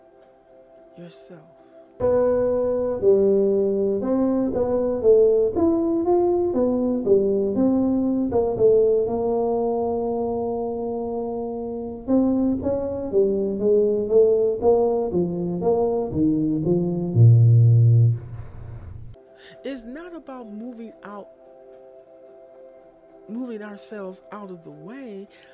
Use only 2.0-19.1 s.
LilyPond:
\new Staff \with { instrumentName = "tuba" } { \time 4/4 \tempo 4 = 119 b2 g2 | c'4 b4 a4 e'4 | f'4 b4 g4 c'4~ | c'8 ais8 a4 ais2~ |
ais1 | c'4 cis'4 g4 gis4 | a4 ais4 f4 ais4 | dis4 f4 ais,2 | }